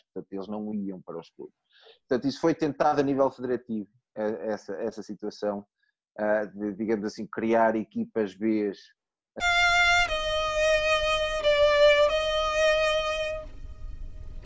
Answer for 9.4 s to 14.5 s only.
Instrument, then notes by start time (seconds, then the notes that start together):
violin
9.40 F5
10.07 D#5
11.43 D5
12.08 D#5